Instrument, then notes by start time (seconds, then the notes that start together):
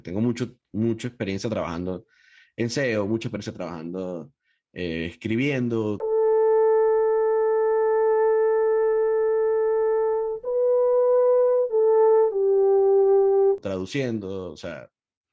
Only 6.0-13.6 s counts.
horn
6.00 A4
10.43 B4
11.70 A4
12.31 G4